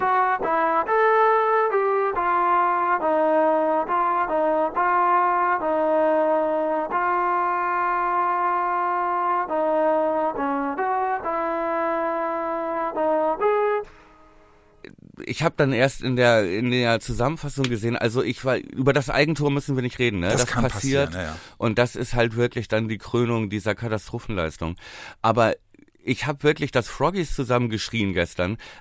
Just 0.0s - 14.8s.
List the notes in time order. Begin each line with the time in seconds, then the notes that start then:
0.00 F#4
0.43 E4
0.87 A4
1.71 G4
2.15 F4
3.00 D#4
3.87 F4
4.28 D#4
4.75 F4
5.60 D#4
6.91 F4
9.48 D#4
10.36 C#4
10.77 F#4
11.23 E4
12.95 D#4
13.40 G#4